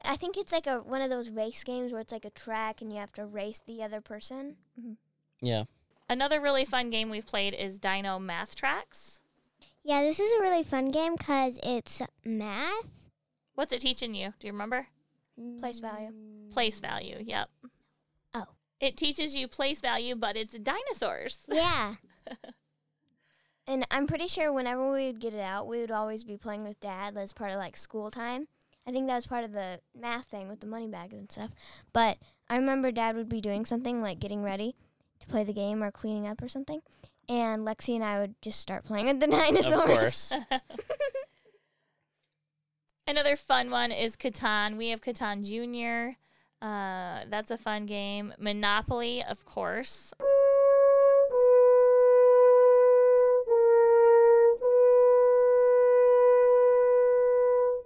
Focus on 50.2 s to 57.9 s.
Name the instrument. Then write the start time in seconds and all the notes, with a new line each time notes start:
horn
50.20 C#5
51.30 B4
53.47 A#4
54.61 B4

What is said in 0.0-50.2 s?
I think it's like a one of those race games where it's like a track and you have to race the other person. Mm-hmm. Yeah. Another really fun game we've played is Dino Math Tracks. Yeah, this is a really fun game because it's math. What's it teaching you? Do you remember? Place value. Place value. Yep. Oh. It teaches you place value, but it's dinosaurs. Yeah. And I'm pretty sure whenever we would get it out, we would always be playing with dad as part of like school time. I think that was part of the math thing with the money bags and stuff. But I remember dad would be doing something like getting ready to play the game or cleaning up or something. And Lexi and I would just start playing with the dinosaurs. Of course. Another fun one is Catan. We have Catan Junior. Uh, that's a fun game. Monopoly, of course.